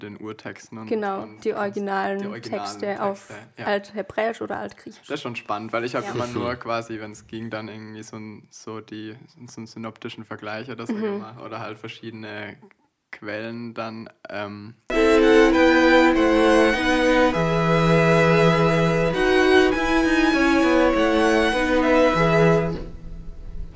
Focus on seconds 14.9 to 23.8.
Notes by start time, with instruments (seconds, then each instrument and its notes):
14.90 cello C4, viola E4, violin A4 E5
15.22 violin F#5
15.51 cello B3, violin B4 G5
16.14 cello A3, violin C5 F#5
16.73 cello B3, viola D#4, violin B4
17.32 cello E3, viola G#4, violin E5
19.13 cello D#4, viola F#4, violin F#5
19.71 viola E4, cello E4, violin G#5
20.04 cello D#4
20.33 cello C#4, violin C#5
20.63 cello B3
20.95 cello A3, violin F#5
21.52 cello B3, viola D#4, violin B4
21.82 violin E5
22.15 cello E3, viola G#4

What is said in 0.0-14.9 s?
den Urtexten. Und, Genau, und die originalen, die originalen Texte, auf Texte, ja. Althebräisch oder Altgriechisch. Das ist schon spannend, weil ich habe Ja. immer nur quasi, wenn es ging, dann irgendwie so, ein, so, die, so einen synoptischen Vergleich oder so Mhm. gemacht. Oder halt verschiedene Quellen dann, ähm,